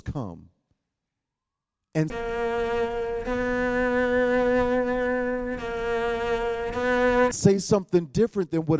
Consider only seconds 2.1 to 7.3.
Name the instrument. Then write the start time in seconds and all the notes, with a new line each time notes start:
cello
2.10 A#3
3.25 B3
5.58 A#3
6.73 B3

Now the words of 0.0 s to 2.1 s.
come and